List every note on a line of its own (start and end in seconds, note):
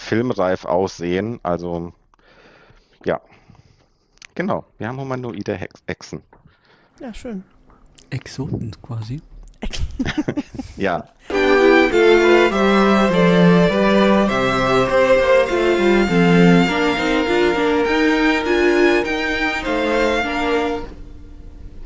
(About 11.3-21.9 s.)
11.30 11.89 B3
11.30 11.59 D4
11.30 11.90 G4
11.30 11.92 G5
11.59 11.89 E4
11.91 12.50 A3
11.91 12.49 F4
11.91 12.21 A4
11.91 12.51 F5
12.22 12.52 B4
12.49 13.08 G3
12.49 13.09 G4
12.49 13.69 C5
12.49 13.10 E5
13.08 13.68 F3
13.08 13.71 A4
13.08 14.28 D5
13.69 14.29 G3
13.69 15.48 G4
13.69 14.26 B4
14.26 14.89 C3
14.26 16.04 C5
14.26 14.88 E5
14.88 15.18 C4
14.88 15.45 C5
15.18 15.48 A#3
15.45 15.78 A3
15.45 16.07 F4
15.45 17.83 F5
15.78 16.08 G3
16.08 16.66 F3
16.08 16.68 C4
16.08 16.66 A4
16.66 16.96 A#3
16.66 16.96 D4
16.66 19.61 A#4
16.96 17.27 C4
16.96 17.26 D#4
17.27 17.55 D4
17.27 17.55 F4
17.55 17.84 A#3
17.55 17.85 D4
17.84 18.44 D#4
17.84 18.43 G5
18.44 19.03 D4
18.44 19.03 F4
18.44 19.04 G#5
19.03 20.21 D#4
19.03 19.65 D#4
19.03 19.63 G5
19.61 20.23 A3
19.61 20.21 C5
19.61 20.83 F5
20.22 20.83 A#3
20.22 20.82 D4
20.22 20.85 A#4